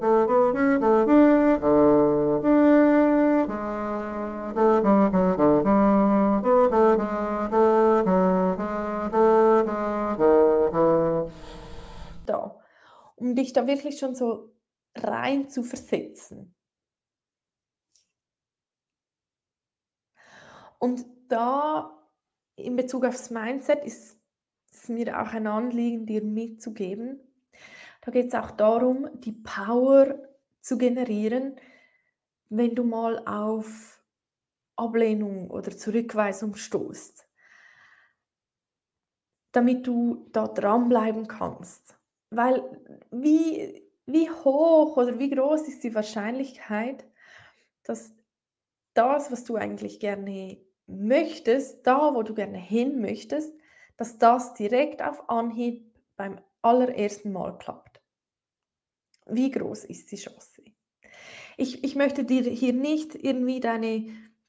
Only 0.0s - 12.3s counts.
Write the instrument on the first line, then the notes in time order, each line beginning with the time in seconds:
bassoon
0.00 A3
0.26 B3
0.52 C#4
0.80 A3
1.05 D4
1.60 D3
2.41 D4
3.47 G#3
4.54 A3
4.82 G3
5.11 F#3
5.36 D3
5.63 G3
6.42 B3
6.70 A3
6.96 G#3
7.50 A3
8.05 F#3
8.56 G#3
9.11 A3
9.65 G#3
10.17 D#3
10.71 E3